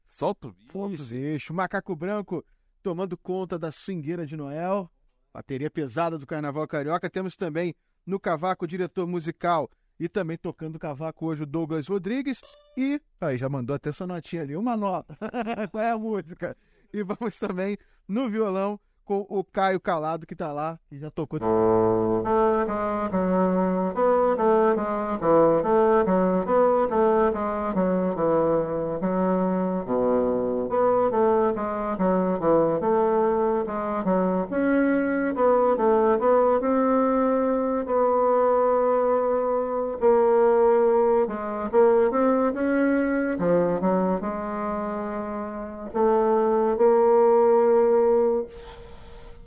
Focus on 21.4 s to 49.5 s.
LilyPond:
\new Staff \with { instrumentName = "bassoon" } { \time 4/4 \tempo 4 = 71 a,4 a8 gis8 fis4 b8 a8 | gis8 e8 a8 fis8 b8 a8 gis8 fis8 | e4 fis4 b,4 b8 a8 | gis8 fis8 e8 a4 gis8 fis8 cis'8~ |
cis'8 b8 a8 b8 c'4. b8~ | b2 ais4. gis8 | ais8 c'8 cis'4 f8 fis8 gis4~ | gis4 a4 ais2 | }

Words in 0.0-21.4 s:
Solta o bicho. Solta o bicho. Macaco Branco tomando conta da swingueira de Noel. Bateria pesada do Carnaval Carioca. Temos também no Cavaco, diretor musical e também tocando cavaco hoje o Douglas Rodrigues. E aí já mandou até sua notinha ali, uma nota. Qual é a música? E vamos também no violão com o Caio Calado, que tá lá, e já tocou